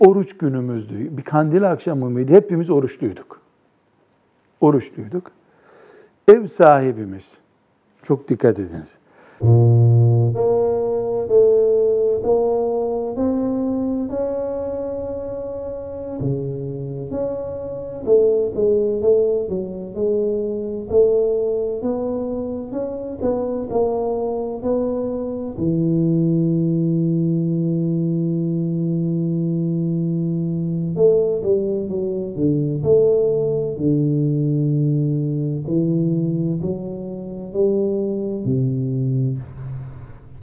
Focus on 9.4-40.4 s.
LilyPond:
\new Staff \with { instrumentName = "tuba" } { \time 4/4 \tempo 4 = 64 ais,4 ais4 a4 ais4 | c'4 cis'2~ cis'16 cis8.~ | cis16 cis'4 a8 gis8 a8 fis8 gis8.~ | gis16 a4 b4 cis'8 b8 ais8.~ |
ais16 b4 e2~ e8.~ | e2. a8 g8 | fis8 d8 a4 d2 | e4 fis4 g4 c4 | }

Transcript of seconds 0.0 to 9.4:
oruç günümüzdü, bir kandil akşamı mıydı? Hepimiz oruçluyduk. Oruçluyduk. Ev sahibimiz, çok dikkat ediniz.